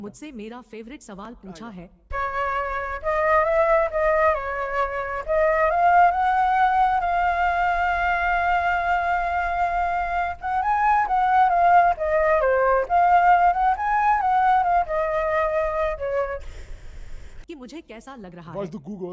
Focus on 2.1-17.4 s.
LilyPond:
\new Staff \with { instrumentName = "flute" } { \time 4/4 \tempo 4 = 134 cis''2 dis''4 e''4 | dis''4 cis''2 dis''4 | f''4 fis''2 f''4~ | f''1~ |
f''2~ f''8 fis''8 gis''4 | fis''4 f''4 dis''4 c''4 | f''4. fis''8 gis''4 fis''4 | f''8 dis''2~ dis''8 cis''4 | }